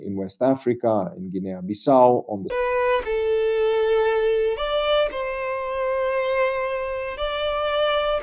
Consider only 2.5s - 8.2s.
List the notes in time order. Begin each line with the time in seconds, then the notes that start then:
2.50 B4
3.05 A4
4.56 D5
5.11 C5
7.17 D5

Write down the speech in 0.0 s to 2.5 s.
in West Africa, in Guinea Bissau, on the